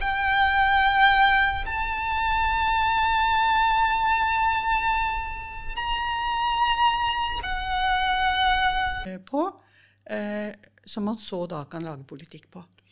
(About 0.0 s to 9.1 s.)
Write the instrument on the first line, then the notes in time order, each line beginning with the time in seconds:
violin
0.00 G5
1.66 A5
5.75 A#5
7.43 F#5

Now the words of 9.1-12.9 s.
på eh, som man så da kan lage politikk på.